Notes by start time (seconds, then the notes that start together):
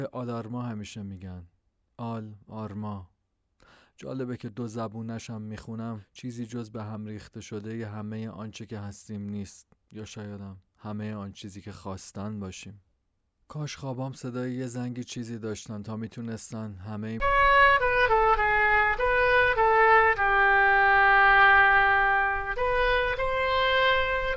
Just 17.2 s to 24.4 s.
17.20 C#5
17.80 B4
18.08 A4
18.36 G#4
18.98 B4
19.56 A4
20.16 G4
22.56 B4
23.18 C5